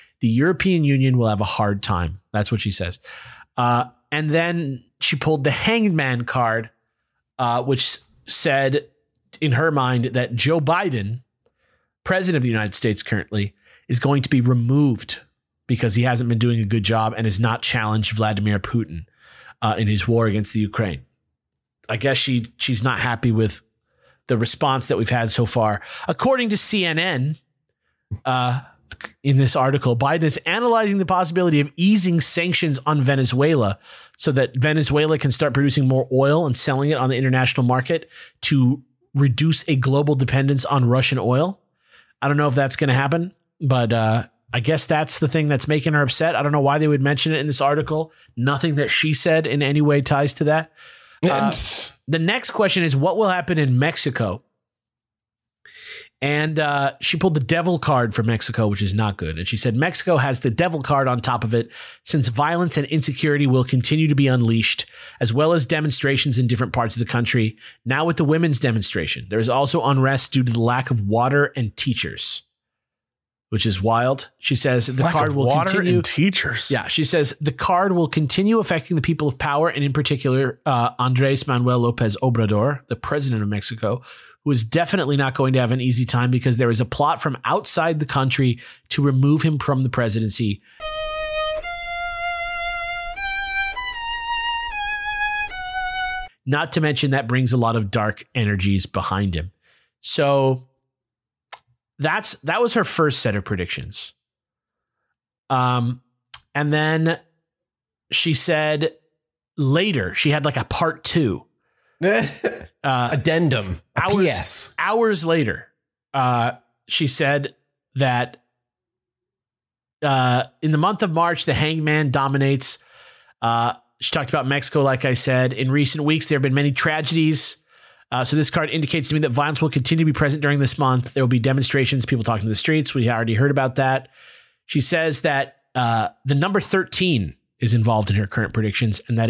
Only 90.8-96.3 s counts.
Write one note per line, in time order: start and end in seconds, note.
90.80 91.58 D#5
91.63 93.16 F5
93.16 93.74 G5
93.75 93.93 B5
93.93 94.71 A#5
94.71 95.49 G#5
95.50 96.28 F#5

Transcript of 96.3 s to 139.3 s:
Not to mention that brings a lot of dark energies behind him. So that's that was her first set of predictions. Um, and then she said later she had like a part two. Uh, Addendum. A hours, PS. hours later, uh, she said that uh, in the month of March, the hangman dominates. Uh, she talked about Mexico, like I said. In recent weeks, there have been many tragedies. Uh, so this card indicates to me that violence will continue to be present during this month. There will be demonstrations, people talking to the streets. We already heard about that. She says that uh, the number 13 is involved in her current predictions and that